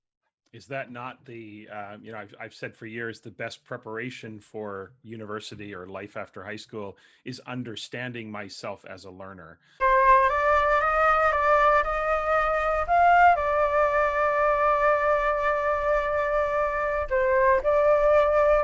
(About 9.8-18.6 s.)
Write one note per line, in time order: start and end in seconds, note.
9.80 10.29 C5
10.29 10.80 D5
10.80 11.32 D#5
11.32 11.83 D5
11.83 12.86 D#5
12.87 13.35 F5
13.35 17.07 D5
17.10 17.61 C5
17.63 18.63 D5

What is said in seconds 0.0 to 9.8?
Is that not the, uh, you know, I've, I've said for years the best preparation for university or life after high school is understanding myself as a learner,